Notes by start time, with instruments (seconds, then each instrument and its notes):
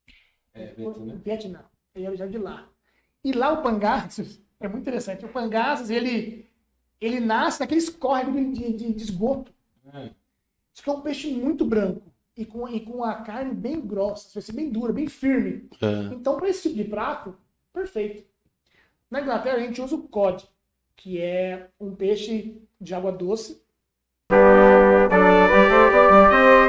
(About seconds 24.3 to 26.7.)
24.30 bassoon G3, trombone B3, flute D4, trumpet G4
25.10 bassoon F#3, trombone D4, flute A4, trumpet D5
25.47 bassoon G3, trombone G4, flute B4
25.68 bassoon A3, flute C5
25.91 bassoon B3, flute D5
26.09 bassoon G3
26.29 bassoon C4, flute C5, trumpet D#5